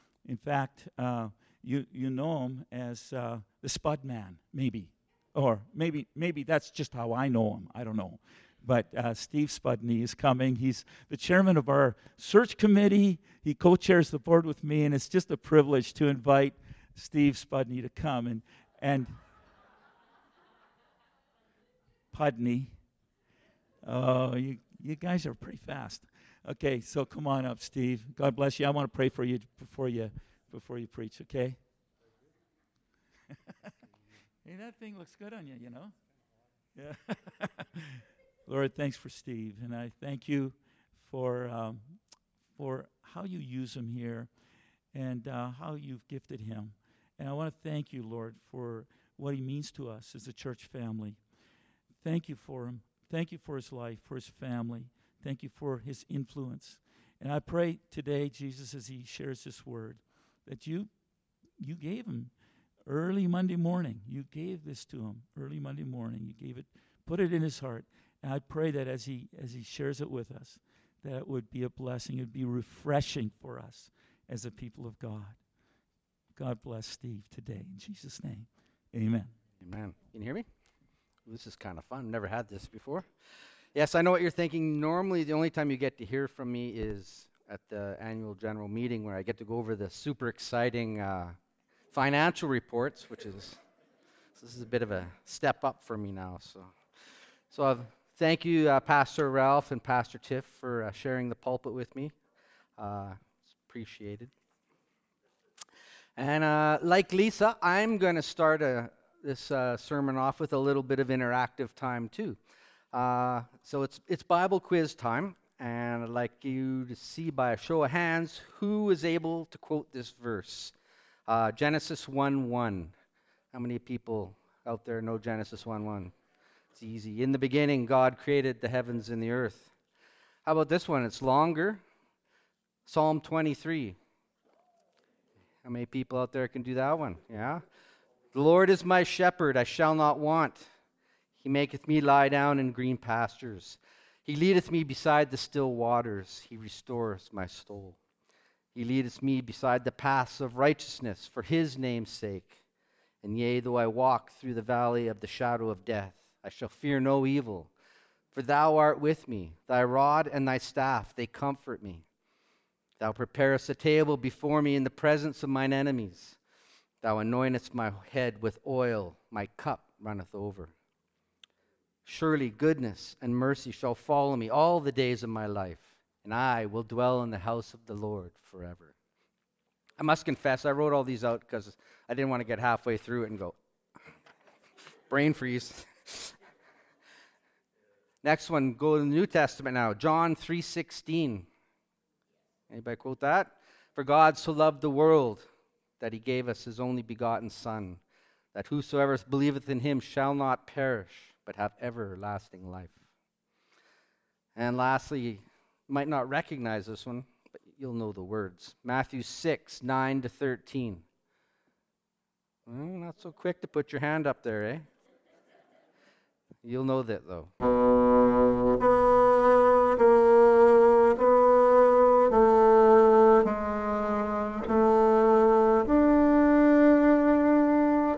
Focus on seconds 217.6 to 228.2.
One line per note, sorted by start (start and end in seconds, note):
217.60 218.77 B2
218.79 219.97 B3
219.98 221.16 A#3
221.17 222.30 B3
222.30 223.44 A3
223.44 224.62 G#3
224.67 225.85 A3
225.86 228.17 D4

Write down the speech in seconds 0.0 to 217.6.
In fact, uh, you, you know him as uh, the Spud Man, maybe. Or maybe, maybe that's just how I know him. I don't know but uh, Steve Pudney is coming. He's the chairman of our search committee. He co chairs the board with me, and it's just a privilege to invite Steve Pudney to come. And, and Pudney, oh, you, you guys are pretty fast. Okay, so come on up, Steve. God bless you. I want to pray for you before you, before you preach, okay? hey, that thing looks good on you, you know? Yeah. Lord, thanks for Steve, and I thank you for um, for how you use him here, and uh, how you've gifted him. And I want to thank you, Lord, for what he means to us as a church family. Thank you for him. Thank you for his life, for his family. Thank you for his influence. And I pray today, Jesus, as he shares this word, that you you gave him early Monday morning. You gave this to him early Monday morning. You gave it, put it in his heart. And I pray that as he as he shares it with us, that it would be a blessing, it would be refreshing for us as a people of God. God bless Steve today in Jesus' name. Amen. Amen. Can you hear me? This is kind of fun. Never had this before. Yes, I know what you're thinking. Normally, the only time you get to hear from me is at the annual general meeting where I get to go over the super exciting uh, financial reports, which is this is a bit of a step up for me now. So, so I've Thank you, uh, Pastor Ralph and Pastor Tiff, for uh, sharing the pulpit with me. Uh, it's appreciated. And uh, like Lisa, I'm going to start a, uh, this sermon off with a little bit of interactive time, too. so it's, it's Bible quiz time, and I'd like you to see by a show of hands who is able to quote this verse uh, Genesis 1 1. How many people out there know Genesis 1 1? It's easy. In the beginning, God created the heavens and the earth. How about this one? It's longer. Psalm 23. How many people out there can do that one? Yeah. The Lord is my shepherd, I shall not want. He maketh me lie down in green pastures. He leadeth me beside the still waters. He restores my soul. He leadeth me beside the paths of righteousness for his name's sake. And yea, though I walk through the valley of the shadow of death, I shall fear no evil, for thou art with me. Thy rod and thy staff, they comfort me. Thou preparest a table before me in the presence of mine enemies. Thou anointest my head with oil, my cup runneth over. Surely goodness and mercy shall follow me all the days of my life and I will dwell in the house of the Lord forever. I must confess, I wrote all these out because I didn't want to get halfway through it and go, brain freeze. Next one, go to the New Testament now. John 3:16. Anybody quote that? For God so loved the world that he gave us his only begotten Son, that whosoever believeth in him shall not perish, but have everlasting life. And lastly, might not recognize this one, but you'll know the words. Matthew 6, 9 to 13. Well, not so quick to put your hand up there, eh? You'll know that, though.